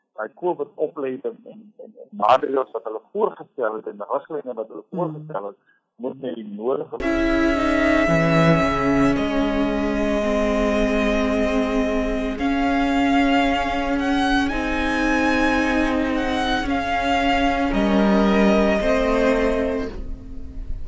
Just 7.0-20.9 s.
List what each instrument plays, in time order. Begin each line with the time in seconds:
7.00 cello C#4, viola E4, violin G#4 E5
7.56 viola D#4
8.06 cello E3, viola C#4
8.61 cello C#3
9.16 cello G#3, violin D#5
10.22 viola C4
12.37 viola C#4, cello C#4, violin F5
13.98 violin F#5
14.48 cello C4, viola D#4, violin G#5
16.14 violin F#5
16.62 cello C#4, viola C#4
16.69 violin F5
17.71 cello G3, violin A#4 D#5
18.80 cello A3, viola C4, violin C5